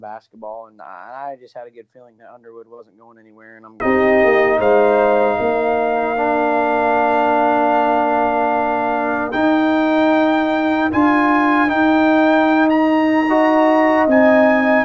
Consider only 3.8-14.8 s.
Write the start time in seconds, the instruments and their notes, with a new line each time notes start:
3.80 tuba C4, trombone D#4, horn G4, trumpet D#5
4.23 tuba A#3
4.59 tuba G#3, horn C5, trumpet F5
5.37 tuba A#3, horn A#4
6.16 trombone D4
9.32 trombone D#4, tuba D#4, trumpet G5
10.91 tuba D4, trombone F4, trumpet G#5
11.67 trombone D#4, tuba D#4, trumpet G5
12.69 trumpet A#5
13.27 trombone F#4, horn D#5
14.06 tuba C4, trombone D#4, trumpet G#5